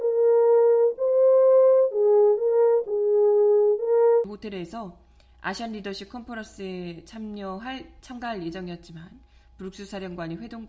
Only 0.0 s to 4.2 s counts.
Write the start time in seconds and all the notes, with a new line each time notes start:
0.00 A#4
0.97 C5
1.91 G#4
2.37 A#4
2.86 G#4
3.78 A#4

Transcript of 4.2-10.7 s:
호텔에서 아시안 리더십 컨퍼런스에 참여할 참가할 예정이었지만 브룩스 사령관이 회동